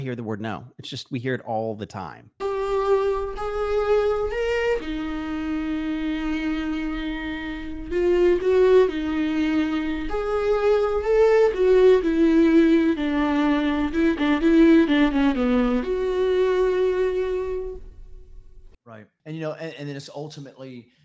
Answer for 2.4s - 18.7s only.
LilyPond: \new Staff \with { instrumentName = "viola" } { \time 4/4 \tempo 4 = 125 g'2 gis'2 | ais'4 dis'2.~ | dis'2.~ dis'8 f'8~ | f'8 fis'4 dis'2~ dis'8 |
gis'2 a'4 fis'4 | e'2 d'2 | e'8 d'8 e'4 d'8 cis'8 b4 | fis'1 | }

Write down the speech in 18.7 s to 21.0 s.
Right. And you know, and, and then it's ultimately,